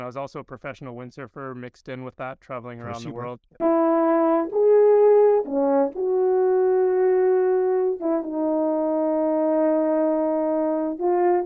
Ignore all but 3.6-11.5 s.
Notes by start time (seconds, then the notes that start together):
3.60 E4
4.52 G#4
5.45 C#4
5.95 F#4
8.00 E4
8.22 D#4
10.98 F4